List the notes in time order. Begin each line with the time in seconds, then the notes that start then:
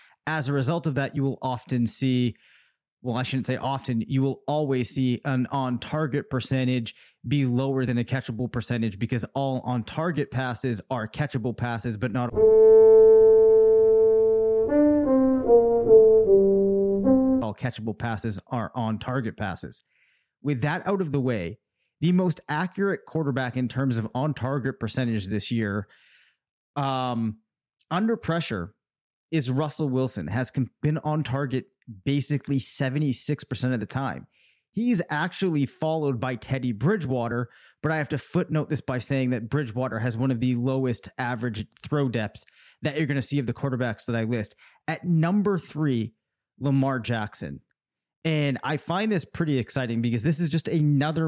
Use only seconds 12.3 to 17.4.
12.34 A3
14.67 D4
15.05 C4
15.45 A#3
15.86 A3
16.25 G3
17.03 C4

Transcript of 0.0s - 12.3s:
As a result of that, you will often see, well, I shouldn't say often, you will always see an on target percentage be lower than a catchable percentage because all on target passes are catchable passes, but not